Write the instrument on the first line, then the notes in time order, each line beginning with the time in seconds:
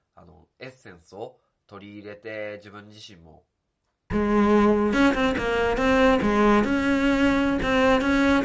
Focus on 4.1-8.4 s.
cello
4.12 G#3
4.93 C#4
5.14 C4
5.37 A#3
5.77 C4
6.21 G#3
6.64 C#4
7.62 C4
8.01 C#4